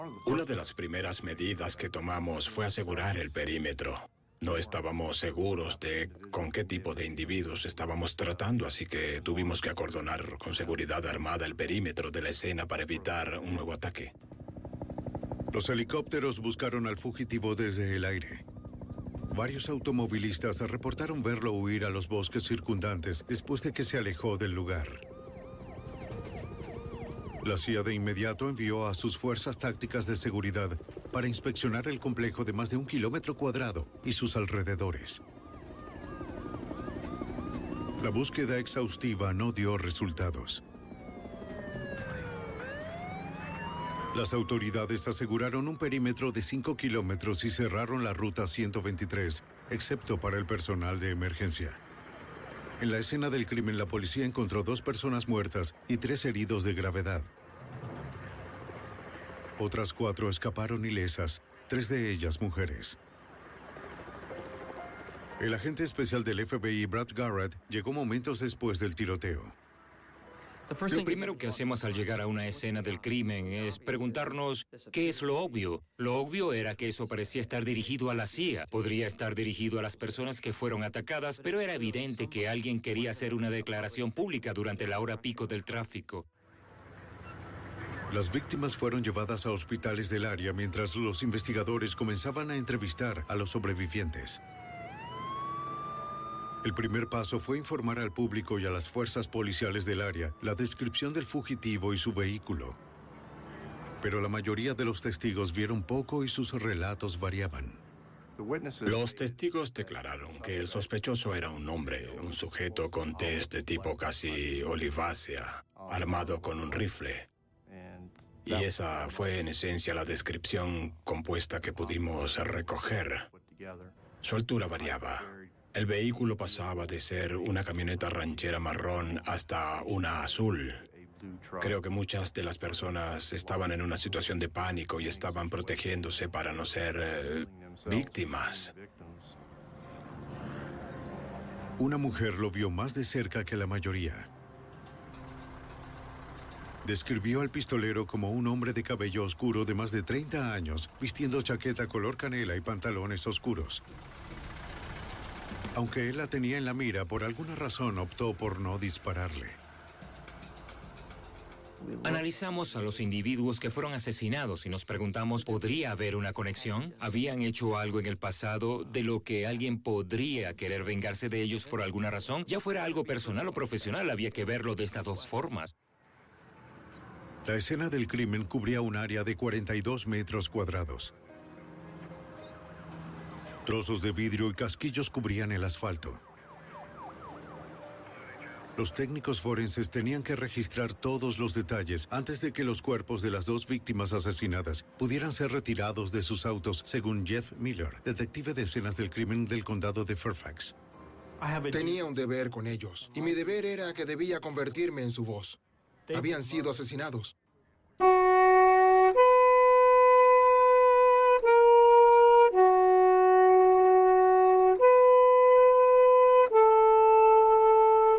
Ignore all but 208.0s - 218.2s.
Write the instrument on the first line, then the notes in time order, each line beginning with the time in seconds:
saxophone
208.00 F#4
209.14 B4
211.42 A#4
212.50 F#4
214.79 B4
216.50 A4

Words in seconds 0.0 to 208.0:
Una de las primeras medidas que tomamos fue asegurar el perímetro. No estábamos seguros de con qué tipo de individuos estábamos tratando, así que tuvimos que acordonar con seguridad armada el perímetro de la escena para evitar un nuevo ataque. Los helicópteros buscaron al fugitivo desde el aire. Varios automovilistas reportaron verlo huir a los bosques circundantes después de que se alejó del lugar. La CIA de inmediato envió a sus fuerzas tácticas de seguridad para inspeccionar el complejo de más de un kilómetro cuadrado y sus alrededores. La búsqueda exhaustiva no dio resultados. Las autoridades aseguraron un perímetro de 5 kilómetros y cerraron la ruta 123, excepto para el personal de emergencia. En la escena del crimen, la policía encontró dos personas muertas y tres heridos de gravedad. Otras cuatro escaparon ilesas, tres de ellas mujeres. El agente especial del FBI, Brad Garrett, llegó momentos después del tiroteo. Lo primero que hacemos al llegar a una escena del crimen es preguntarnos qué es lo obvio. Lo obvio era que eso parecía estar dirigido a la CIA. Podría estar dirigido a las personas que fueron atacadas, pero era evidente que alguien quería hacer una declaración pública durante la hora pico del tráfico. Las víctimas fueron llevadas a hospitales del área mientras los investigadores comenzaban a entrevistar a los sobrevivientes. El primer paso fue informar al público y a las fuerzas policiales del área la descripción del fugitivo y su vehículo. Pero la mayoría de los testigos vieron poco y sus relatos variaban. Los testigos declararon que el sospechoso era un hombre, un sujeto con tez de tipo casi olivácea, armado con un rifle. Y esa fue en esencia la descripción compuesta que pudimos recoger. Su altura variaba. El vehículo pasaba de ser una camioneta ranchera marrón hasta una azul. Creo que muchas de las personas estaban en una situación de pánico y estaban protegiéndose para no ser eh, víctimas. Una mujer lo vio más de cerca que la mayoría. Describió al pistolero como un hombre de cabello oscuro de más de 30 años, vistiendo chaqueta color canela y pantalones oscuros. Aunque él la tenía en la mira, por alguna razón optó por no dispararle. Analizamos a los individuos que fueron asesinados y nos preguntamos, ¿podría haber una conexión? ¿Habían hecho algo en el pasado de lo que alguien podría querer vengarse de ellos por alguna razón? Ya fuera algo personal o profesional, había que verlo de estas dos formas. La escena del crimen cubría un área de 42 metros cuadrados. Trozos de vidrio y casquillos cubrían el asfalto. Los técnicos forenses tenían que registrar todos los detalles antes de que los cuerpos de las dos víctimas asesinadas pudieran ser retirados de sus autos, según Jeff Miller, detective de escenas del crimen del condado de Fairfax. Tenía un deber con ellos, y mi deber era que debía convertirme en su voz. Habían sido asesinados.